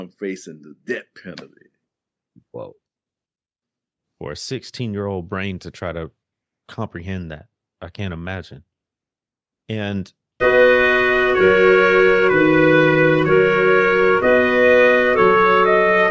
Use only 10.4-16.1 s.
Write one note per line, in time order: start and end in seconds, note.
10.40 11.37 B3
10.40 16.11 F#4
10.40 11.34 B4
10.40 11.34 D#5
11.34 12.31 F#3
11.34 12.32 A#4
11.34 12.28 C#5
12.28 13.25 D#3
12.28 13.24 B4
12.28 13.27 B4
13.24 14.20 F#3
13.24 14.23 A#4
13.24 14.20 C#5
14.21 15.18 B3
14.21 15.14 B4
14.21 15.16 D#5
15.14 16.11 F#3
15.14 16.10 A4
15.14 15.64 C#5
15.65 16.11 D#5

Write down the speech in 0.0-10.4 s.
I'm facing the death penalty. Whoa! For a 16 year old brain to try to comprehend that, I can't imagine. And